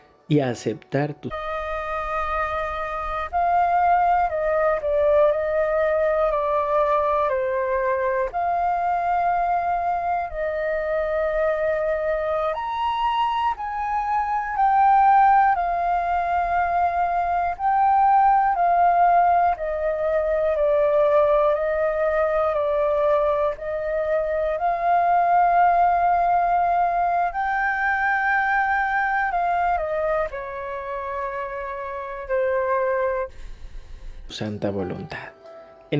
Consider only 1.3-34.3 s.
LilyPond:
\new Staff \with { instrumentName = "flute" } { \time 4/4 \tempo 4 = 60 dis''2 f''4 dis''8 d''8 | dis''4 d''4 c''4 f''4~ | f''4 dis''2~ dis''16 ais''8.~ | ais''16 gis''4 g''4 f''4.~ f''16~ |
f''16 g''4 f''4 dis''4 d''8.~ | d''16 dis''4 d''4 dis''4 f''8.~ | f''2 g''2 | f''8 dis''8 cis''2 c''4 | }